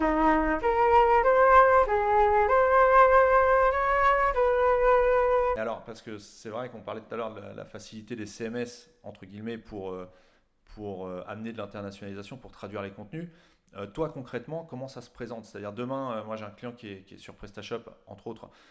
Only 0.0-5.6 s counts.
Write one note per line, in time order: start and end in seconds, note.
0.00 0.59 D#4
0.62 1.23 A#4
1.23 1.85 C5
1.86 2.47 G#4
2.47 3.71 C5
3.71 4.33 C#5
4.34 5.56 B4